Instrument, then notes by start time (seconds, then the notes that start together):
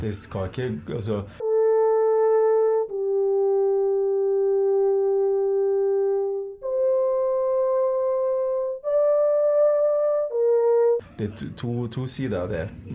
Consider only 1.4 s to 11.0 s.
horn
1.40 A4
2.89 G4
6.61 C5
8.83 D5
10.30 A#4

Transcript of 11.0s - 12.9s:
det er to, to sider av det.